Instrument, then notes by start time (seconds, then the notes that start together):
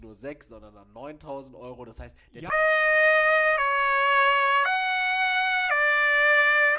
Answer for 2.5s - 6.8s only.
trumpet
2.50 D#5
3.58 C#5
4.65 F#5
5.69 D5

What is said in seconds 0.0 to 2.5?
nur 6, sondern dann 9000 Euro. Das heißt, der Ja,